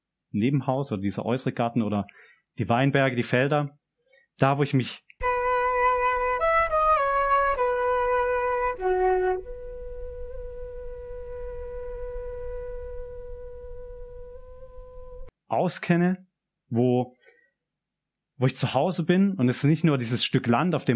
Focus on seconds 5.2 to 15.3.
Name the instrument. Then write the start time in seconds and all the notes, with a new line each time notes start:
flute
5.21 B4
6.39 E5
6.69 D#5
6.96 C#5
7.56 B4
8.78 F#4
9.36 B4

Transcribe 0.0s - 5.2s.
Nebenhaus oder dieser äußere Garten oder die Weinberge, die Felder, da wo ich mich